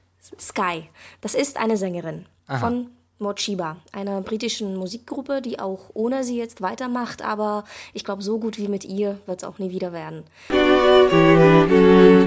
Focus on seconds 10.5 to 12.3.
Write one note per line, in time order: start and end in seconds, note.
10.50 11.09 B3
10.50 10.81 D4
10.50 11.10 F#4
10.50 11.08 D5
10.81 11.10 F#4
11.08 11.67 E3
11.08 11.40 E4
11.08 11.69 G4
11.08 11.37 C#5
11.37 11.66 B4
11.43 11.68 D4
11.67 12.25 F#3
11.67 12.26 C#4
11.67 12.26 F#4
11.67 12.26 A4